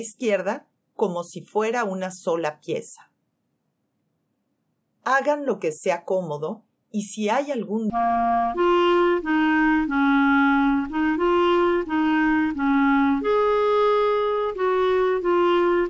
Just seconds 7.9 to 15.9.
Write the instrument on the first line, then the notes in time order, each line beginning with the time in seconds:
clarinet
7.90 A#3
8.55 F4
9.22 D#4
9.87 C#4
10.89 D#4
11.17 F4
11.86 D#4
12.54 C#4
13.21 G#4
14.55 F#4
15.21 F4